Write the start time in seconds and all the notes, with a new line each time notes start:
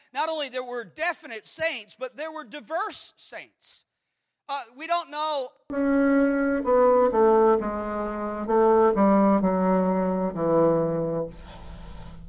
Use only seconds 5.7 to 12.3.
5.70 C#4
6.64 B3
7.11 A3
7.60 G#3
8.46 A3
8.95 G3
9.41 F#3
10.34 E3